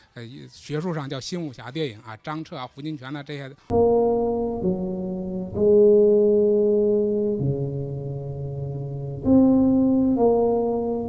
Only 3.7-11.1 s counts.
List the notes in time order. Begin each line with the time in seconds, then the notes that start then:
3.70 A#3
4.61 F#3
5.55 G#3
7.39 C#3
9.24 C4
10.17 A#3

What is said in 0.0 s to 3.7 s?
呃学术上叫新武侠电影啊，张彻啊、胡金铨呢这些